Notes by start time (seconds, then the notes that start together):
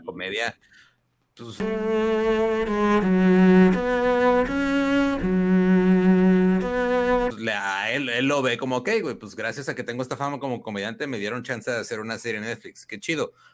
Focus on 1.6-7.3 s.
1.60 A3
2.67 G#3
3.01 F#3
3.74 B3
4.47 C#4
5.22 F#3
6.61 B3